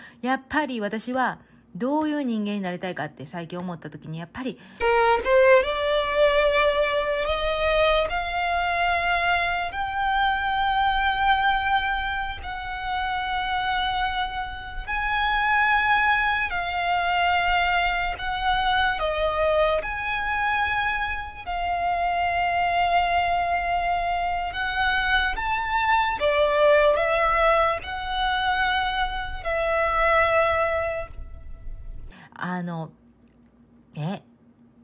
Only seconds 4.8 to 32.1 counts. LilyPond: \new Staff \with { instrumentName = "violin" } { \time 4/4 \tempo 4 = 73 ais'8 c''8 d''2 dis''4 | f''2 g''2~ | g''4~ g''16 fis''2~ fis''8.~ | fis''16 gis''2 f''4.~ f''16~ |
f''16 fis''4 dis''4 gis''4.~ gis''16~ | gis''16 f''2.~ f''8. | fis''4 a''4 d''4 e''4 | fis''2 e''2 | }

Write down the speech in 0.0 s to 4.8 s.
やっぱり私は、どういう人間になりたいかって最近思った時に、やっぱり、